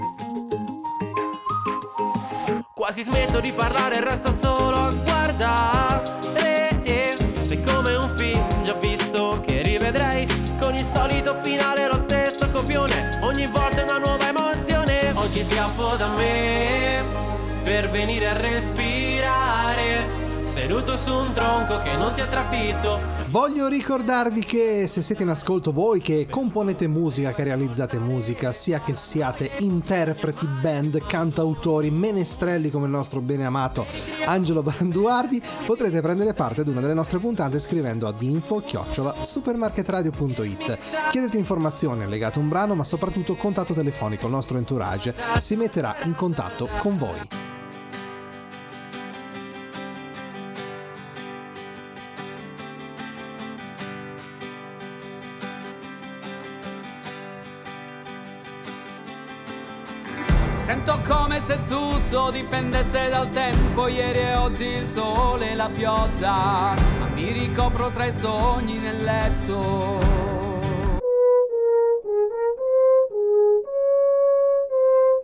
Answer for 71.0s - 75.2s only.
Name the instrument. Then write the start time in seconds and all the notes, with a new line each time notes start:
horn
71.00 B4
71.49 A#4
72.04 G#4
72.30 A#4
72.57 C5
73.10 G#4
73.64 C#5
74.69 C5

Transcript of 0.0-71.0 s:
Quasi smetto di parlare e resto solo a guardare. Sei come un film già visto che rivedrei con il solito finale, lo stesso copione. Ogni volta una nuova emozione. Oggi scappo da me per venire a respirare. Seduto su un tronco che non ti ha trafitto. Voglio ricordarvi che se siete in ascolto voi che componete musica, che realizzate musica, sia che siate interpreti, band, cantautori, menestrelli come il nostro bene amato Angelo Branduardi, potrete prendere parte ad una delle nostre puntate scrivendo ad info supermarketradio.it. Chiedete informazioni, allegate un brano, ma soprattutto contatto telefonico. Il nostro entourage si metterà in contatto con voi. Se tutto dipendesse dal tempo, ieri e oggi il sole e la pioggia, ma mi ricopro tra i sogni nel letto.